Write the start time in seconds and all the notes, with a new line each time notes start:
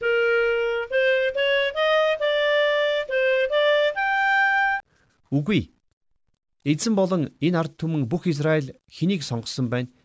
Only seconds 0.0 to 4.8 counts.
0.01 A#4
0.90 C5
1.35 C#5
1.74 D#5
2.19 D5
3.08 C5
3.49 D5
3.94 G5